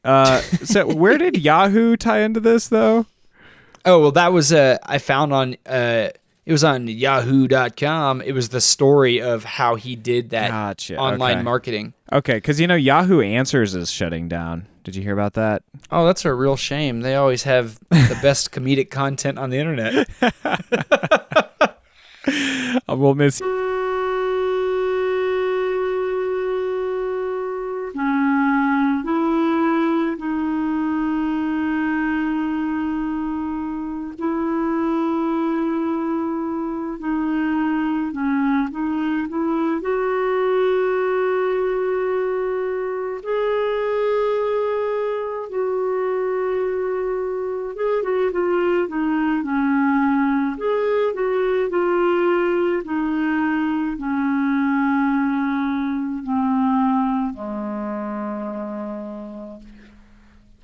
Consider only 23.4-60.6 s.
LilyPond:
\new Staff \with { instrumentName = "clarinet" } { \time 4/4 \tempo 4 = 53 fis'1 | cis'4 e'4 dis'2~ | dis'4. e'2~ e'8 | dis'4 cis'8 dis'8 e'8 fis'4.~ |
fis'4. gis'2 fis'8~ | fis'4. gis'16 fis'16 f'8 dis'8 cis'4 | gis'8 fis'8 f'4 dis'4 cis'4~ | cis'4 c'4 gis2 | }